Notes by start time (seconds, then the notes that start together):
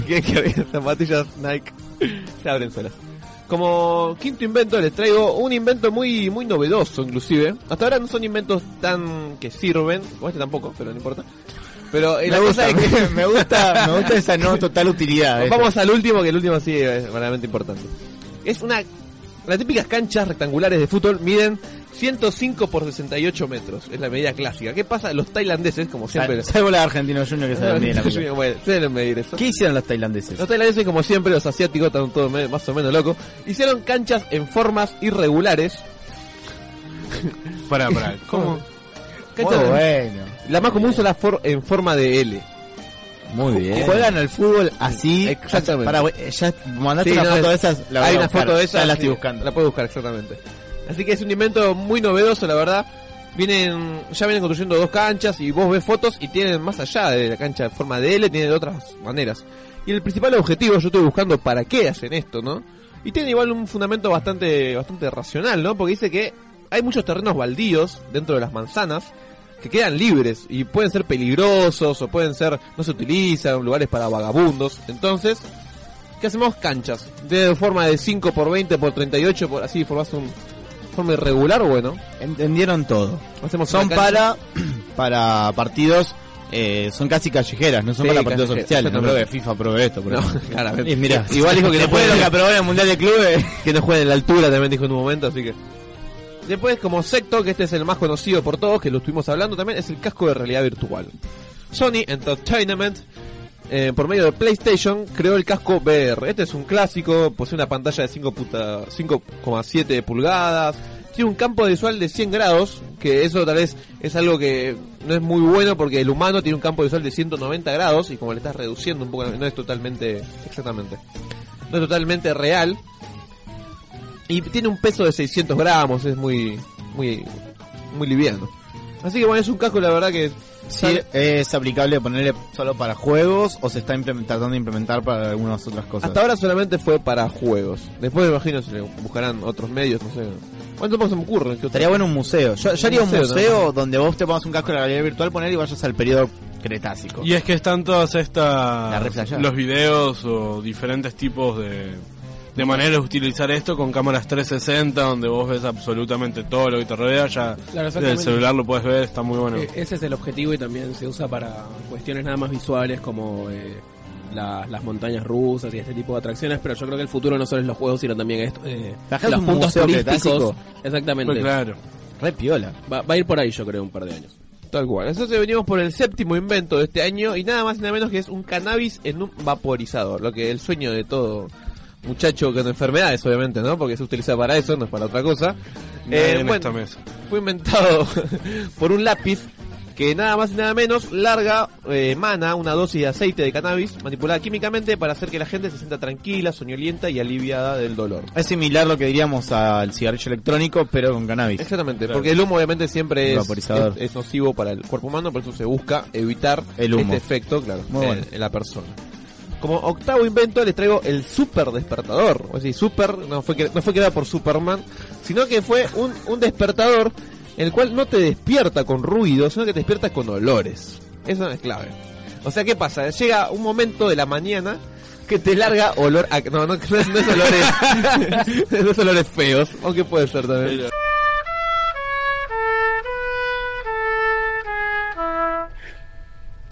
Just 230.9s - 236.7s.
230.90 D5
231.45 E5
231.94 C#5
232.49 A4
233.04 B4
233.84 A4
234.64 G#4
235.15 E4